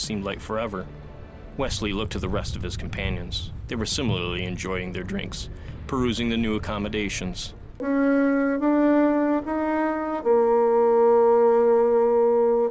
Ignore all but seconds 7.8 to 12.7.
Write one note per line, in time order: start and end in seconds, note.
7.80 8.59 C#4
8.59 9.41 D4
9.45 10.23 D#4
10.23 12.70 A#3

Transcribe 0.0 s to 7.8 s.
seemed like forever. Wesley looked to the rest of his companions. They were similarly enjoying their drinks, perusing the new accommodations.